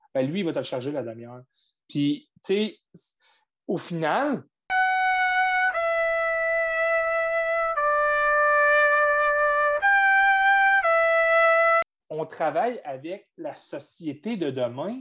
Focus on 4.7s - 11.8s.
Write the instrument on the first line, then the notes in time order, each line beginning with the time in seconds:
trumpet
4.70 F#5
5.73 E5
7.76 D5
9.81 G5
10.82 E5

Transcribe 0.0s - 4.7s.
Ben, lui, il va te le charger la demi-heure. Puis, tu sais, au final,